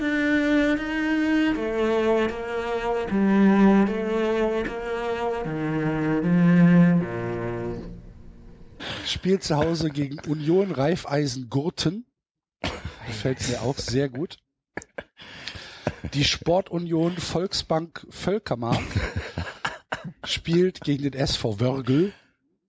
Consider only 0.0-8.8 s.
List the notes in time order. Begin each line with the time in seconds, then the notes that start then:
0.00 D4
0.77 D#4
1.55 A3
2.29 A#3
3.10 G3
3.87 A3
4.67 A#3
5.45 D#3
6.22 F3
7.00 A#2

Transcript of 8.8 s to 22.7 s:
spielt zu Hause gegen Union Reifeisen Gurten. Gefällt mir auch sehr gut. Die Sportunion Volksbank Völkermark spielt gegen den SV Wörgl.